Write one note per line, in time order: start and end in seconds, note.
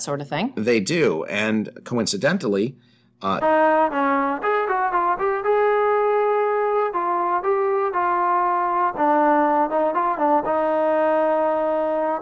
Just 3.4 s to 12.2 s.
3.40 3.91 D#4
3.91 4.41 C#4
4.42 4.67 G#4
4.67 4.92 F#4
4.92 5.17 F4
5.19 5.44 G4
5.44 6.93 G#4
6.93 7.43 F4
7.43 7.93 G4
7.93 8.94 F4
8.97 9.70 D4
9.70 9.94 D#4
9.94 10.17 F4
10.17 10.43 D4
10.45 12.21 D#4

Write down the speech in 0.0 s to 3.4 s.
sort of thing. They do. And coincidentally, uh,